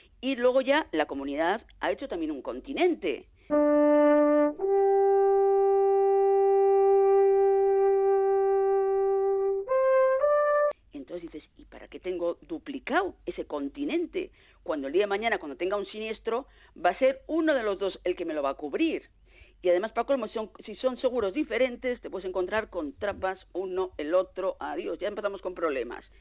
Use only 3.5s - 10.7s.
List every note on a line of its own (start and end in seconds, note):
3.50 4.55 D4
4.58 9.67 G4
9.67 10.19 C5
10.19 10.72 D5